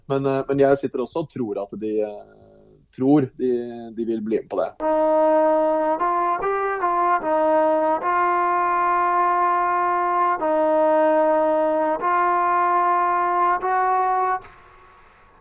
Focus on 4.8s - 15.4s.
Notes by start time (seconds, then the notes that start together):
4.80 D#4
5.99 F4
6.41 G4
6.80 F4
7.21 D#4
8.02 F4
10.39 D#4
12.00 F4
13.61 F#4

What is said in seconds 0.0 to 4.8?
Men, eh, men, jeg sitter også og tror at de, tror de, de, vil bli med på det.